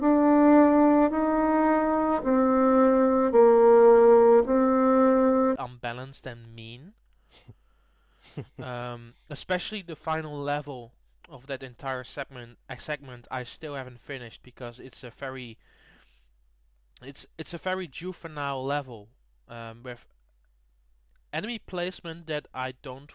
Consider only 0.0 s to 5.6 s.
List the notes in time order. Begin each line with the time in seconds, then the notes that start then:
0.00 D4
1.11 D#4
2.23 C4
3.31 A#3
4.45 C4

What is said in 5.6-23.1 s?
unbalanced and mean. um, especially the final level of that entire segment. A segment I still haven't finished because it's a very it's it's a very juvenile level um, with enemy placement that I don't